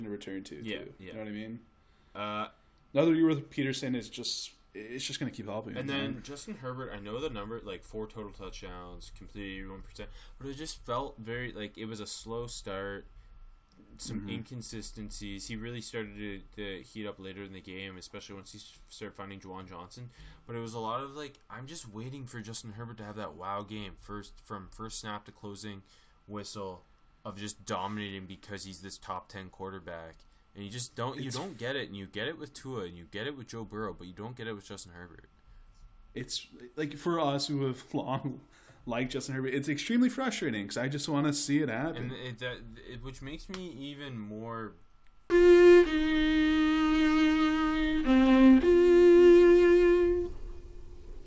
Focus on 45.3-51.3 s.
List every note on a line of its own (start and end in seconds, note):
45.30 45.85 F4
45.85 48.03 D#4
48.04 48.59 C4
48.62 50.26 F4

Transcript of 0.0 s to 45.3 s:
to return to. Yeah, too. yeah. You know what I mean? Uh, Another year with Petersen is just it's just going to keep helping. And then man. Justin Herbert, I know the number, like four total touchdowns, completed one percent, but it just felt very like it was a slow start, some Mm-hmm. inconsistencies. He really started to, to heat up later in the game, especially once he started finding Juwan Johnson. But it was a lot of like I'm just waiting for Justin Herbert to have that wow game first from first snap to closing whistle of just dominating because he's this top ten quarterback. And you just don't you don't get it, and you get it with Tua, and you get it with Joe Burrow, but you don't get it with Justin Herbert. it's like for us who have long liked Justin Herbert, it's extremely frustrating because I just want to see it happen. and it, that it, which makes me even more